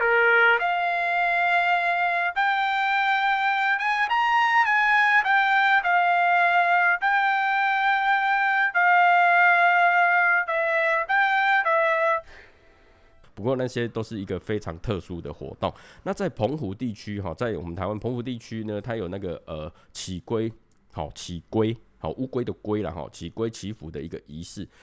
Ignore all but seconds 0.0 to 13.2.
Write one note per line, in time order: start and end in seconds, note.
0.00 0.58 A#4
0.59 2.34 F5
2.35 3.79 G5
3.79 4.08 G#5
4.09 4.65 A#5
4.65 5.23 G#5
5.24 5.82 G5
5.83 7.00 F5
7.01 8.73 G5
8.73 10.47 F5
10.47 11.05 E5
11.08 11.64 G5
11.64 12.23 E5